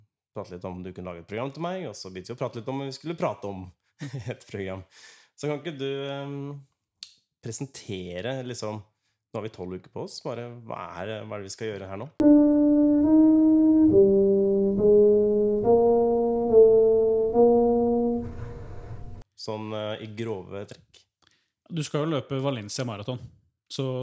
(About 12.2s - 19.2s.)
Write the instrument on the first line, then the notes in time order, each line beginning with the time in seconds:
tuba
12.20 D4
13.03 D#4
13.91 G3
14.77 G#3
15.63 A#3
16.49 A3
17.33 A#3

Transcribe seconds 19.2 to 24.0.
Sånn uh, i grove trekk. Du skal jo løpe Valencia maraton. Så